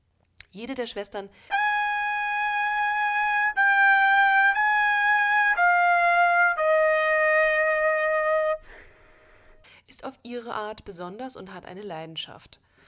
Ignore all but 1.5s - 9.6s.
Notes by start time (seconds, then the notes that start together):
1.50 G#5
3.55 G5
4.54 G#5
5.56 F5
6.56 D#5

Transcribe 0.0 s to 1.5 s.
Jede der Schwestern